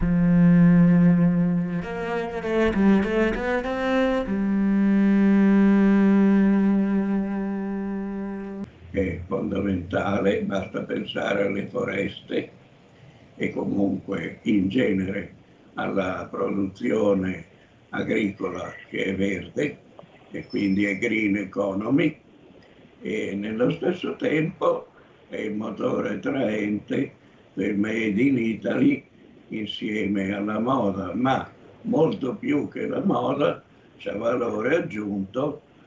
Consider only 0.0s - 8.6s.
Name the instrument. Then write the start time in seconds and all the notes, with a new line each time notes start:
cello
0.00 F3
1.82 A#3
2.43 A3
2.74 G3
3.03 A3
3.34 B3
3.64 C4
4.26 G3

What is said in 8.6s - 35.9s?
è fondamentale, basta pensare alle foreste e comunque in genere alla produzione agricola che è verde e quindi è green economy e nello stesso tempo è il motore traente del Made in Italy insieme alla moda, ma molto più che la moda c'è valore aggiunto